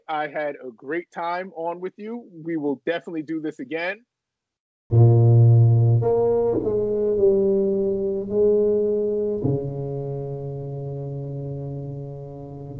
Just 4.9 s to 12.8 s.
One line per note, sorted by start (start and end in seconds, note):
4.90 6.01 A#2
6.01 6.57 A#3
6.63 7.16 G#3
7.16 8.28 G3
8.28 9.41 G#3
9.43 12.80 C#3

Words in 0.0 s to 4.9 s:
I had a great time on with you. We will definitely do this again.